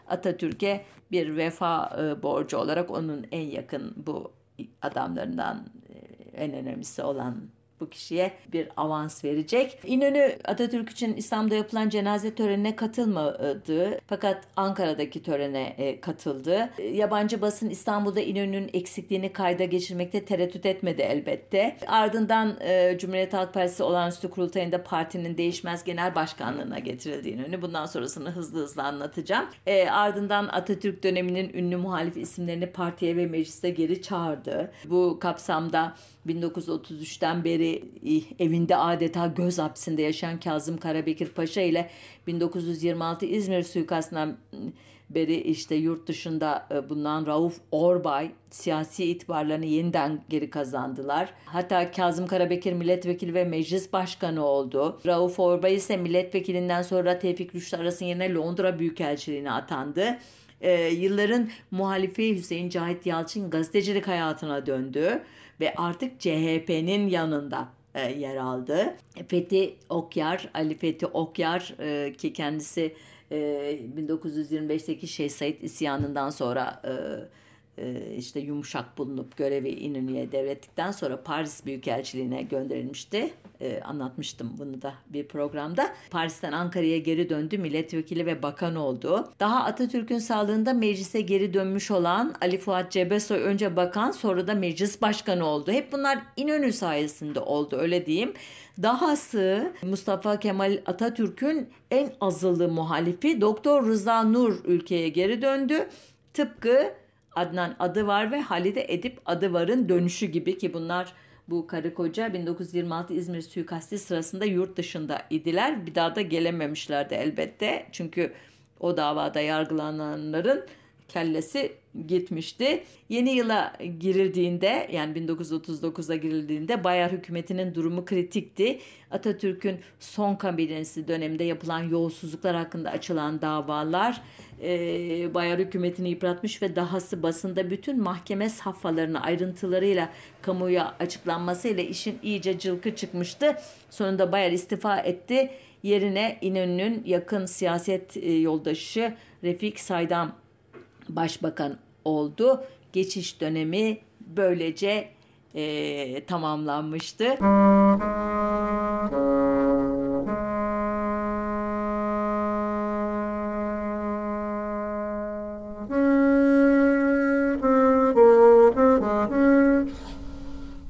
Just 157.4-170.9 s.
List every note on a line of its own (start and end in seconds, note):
157.40 157.97 G3
157.98 159.09 G#3
159.09 160.23 C#3
160.25 165.88 G#3
165.88 167.58 C#4
167.60 168.14 C4
168.14 168.71 A#3
168.75 168.99 C4
168.99 169.28 G#3
169.28 169.85 C#4